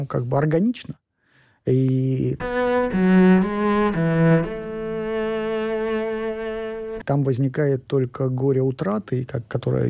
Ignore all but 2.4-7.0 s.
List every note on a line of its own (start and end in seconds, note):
2.40 2.90 B3
2.93 3.42 F#3
3.42 3.93 G#3
3.94 4.44 E3
4.44 7.00 A3